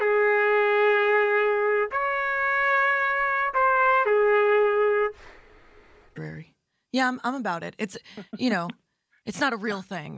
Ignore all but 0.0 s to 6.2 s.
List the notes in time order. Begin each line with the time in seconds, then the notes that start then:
0.00 G#4
1.91 C#5
3.54 C5
4.05 G#4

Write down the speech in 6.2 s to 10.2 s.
dreary. Yeah, I'm I'm about it. It's you know, it's not a real thing.